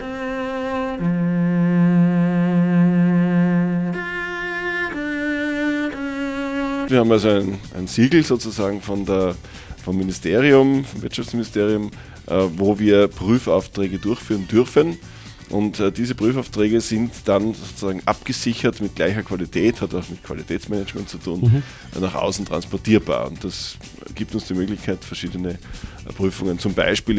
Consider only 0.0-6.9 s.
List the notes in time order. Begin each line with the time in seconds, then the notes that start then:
0.00 C4
0.98 F3
3.93 F4
4.93 D4
5.93 C#4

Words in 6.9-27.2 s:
wir haben also ein, ein Siegel sozusagen von der, vom Ministerium, vom Wirtschaftsministerium, äh, wo wir Prüfaufträge durchführen dürfen. Und äh, diese Prüfaufträge sind dann sozusagen abgesichert mit gleicher Qualität, hat auch mit Qualitätsmanagement zu tun, mhm. nach außen transportierbar. Und das gibt uns die Möglichkeit, verschiedene äh, Prüfungen, zum Beispiel